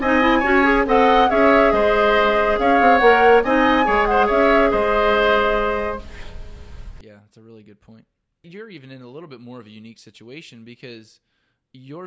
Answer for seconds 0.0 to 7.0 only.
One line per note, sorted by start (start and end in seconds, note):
0.00 0.43 C4
0.00 0.20 D#4
0.00 0.39 D#5
0.00 0.87 G#5
0.20 0.42 E4
0.39 0.86 C#4
0.39 0.63 F#4
0.39 0.82 C#5
0.63 0.85 G#4
0.86 1.29 C4
0.86 1.29 A4
0.86 1.30 D#5
0.86 1.30 F#5
1.29 1.72 C#4
1.29 3.00 G#4
1.29 1.72 C#5
1.29 1.72 E5
1.72 2.58 G#3
1.72 2.59 C5
1.72 2.57 D#5
2.58 2.80 C#4
2.58 3.43 C#5
2.58 2.97 F5
2.80 3.01 C4
2.97 3.44 A#3
2.97 3.44 A#4
2.97 3.40 F#5
3.43 3.87 C4
3.43 3.84 D#4
3.43 3.85 D#5
3.43 4.05 G#5
3.84 4.29 G#3
3.84 5.98 G#4
3.84 4.07 C#5
4.05 4.26 C5
4.05 4.27 F#5
4.26 4.72 C#4
4.26 4.69 C#5
4.26 4.70 E5
4.70 6.01 G#3
4.70 5.99 C5
4.70 5.99 D#5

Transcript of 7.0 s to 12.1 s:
yeah, it's a really good point. You're even in a little bit more of a unique situation because your